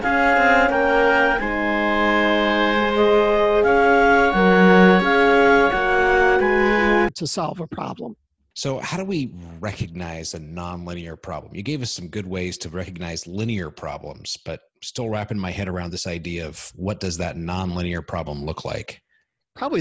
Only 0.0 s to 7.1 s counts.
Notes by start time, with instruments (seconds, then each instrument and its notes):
0.00 horn C#4, cello C#4, oboe G#4, clarinet F5
0.36 cello C4
0.69 cello A#3, oboe A#4, clarinet G5
1.39 cello G#3, horn D#4, oboe C5, clarinet G#5
2.79 horn G#4
2.95 clarinet D#5
3.63 cello C#4, oboe C#5, clarinet F5
4.31 cello F#3, horn A#4, clarinet F#5
5.00 cello C#4, horn G#4, clarinet F5
5.71 cello A#3, horn F#4, clarinet F#5
6.39 cello G#3, oboe B4, clarinet G#5
6.76 horn F4